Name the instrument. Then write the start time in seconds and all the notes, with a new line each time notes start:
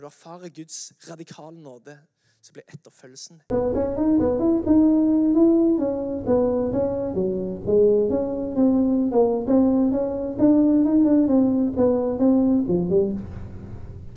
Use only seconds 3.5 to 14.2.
tuba
3.50 B3
3.74 C#4
3.96 D#4
4.19 B3
4.39 E4
4.66 D#4
5.34 E4
5.78 C#4
6.26 B3
6.72 C#4
7.14 F#3
7.66 G#3
8.09 C#4
8.55 C4
9.11 A#3
9.46 C4
9.91 C#4
10.38 D4
10.84 D#4
11.04 D4
11.27 C4
11.77 B3
12.19 C4
12.67 F3
12.89 G3